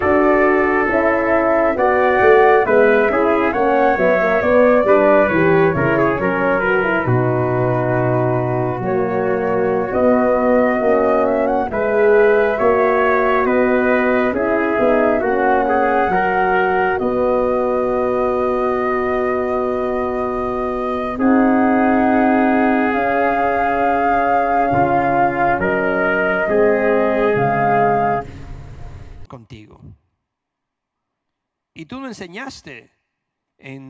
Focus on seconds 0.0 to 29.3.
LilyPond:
<<
  \new Staff \with { instrumentName = "flute" } { \time 4/4 \tempo 4 = 68 d''4 e''4 fis''4 e''4 | fis''8 e''8 d''4 cis''4. b'8~ | b'2 cis''4~ cis''16 dis''8.~ | dis''8. e''16 fis''16 e''2 dis''8.~ |
dis''16 e''4 fis''2 dis''8.~ | dis''1 | fis''2 f''2~ | f''4 dis''2 f''4 | }
  \new Staff \with { instrumentName = "trumpet" } { \time 4/4 a'2 d''4 b'8 gis'8 | cis''4. b'4 ais'16 gis'16 ais'4 | fis'1~ | fis'4~ fis'16 b'4 cis''4 b'8.~ |
b'16 gis'4 fis'8 gis'8 ais'4 b'8.~ | b'1 | gis'1 | f'4 ais'4 gis'2 | }
  \new Staff \with { instrumentName = "horn" } { \time 4/4 fis'4 e'4 fis'4 b8 e'8 | cis'8 b16 ais16 b8 d'8 g'8 e'8 cis'8 fis'16 e'16 | dis'2 ais4~ ais16 b8.~ | b16 cis'4 gis'4 fis'4.~ fis'16~ |
fis'16 e'8 dis'8 cis'4 fis'4.~ fis'16~ | fis'1 | dis'2 cis'2~ | cis'2 c'4 gis4 | }
  \new Staff \with { instrumentName = "tuba" } { \time 4/4 d'4 cis'4 b8 a8 gis8 cis'8 | ais8 fis8 b8 g8 e8 cis8 fis4 | b,2 fis4~ fis16 b8.~ | b16 ais4 gis4 ais4 b8.~ |
b16 cis'8 b8 ais4 fis4 b8.~ | b1 | c'2 cis'2 | cis4 fis4 gis4 cis4 | }
>>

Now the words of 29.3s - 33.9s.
contigo. Y tú no enseñaste en